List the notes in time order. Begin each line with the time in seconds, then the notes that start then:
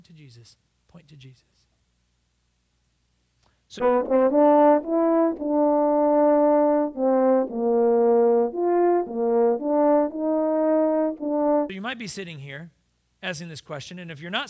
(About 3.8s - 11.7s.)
3.80 B3
4.08 C4
4.30 D4
4.83 E4
5.39 D4
6.94 C4
7.49 A#3
8.52 F4
9.06 A#3
9.59 D4
10.10 D#4
11.19 D4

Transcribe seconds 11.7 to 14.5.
you might be sitting here asking this question, and if you're not